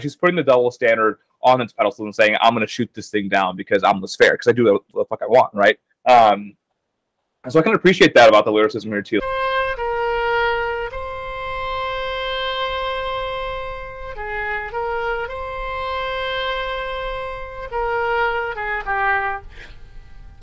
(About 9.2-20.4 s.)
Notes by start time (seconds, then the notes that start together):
9.20 C5
9.77 A#4
10.91 C5
14.16 G#4
14.72 A#4
15.28 C5
17.71 A#4
18.55 G#4
18.85 G4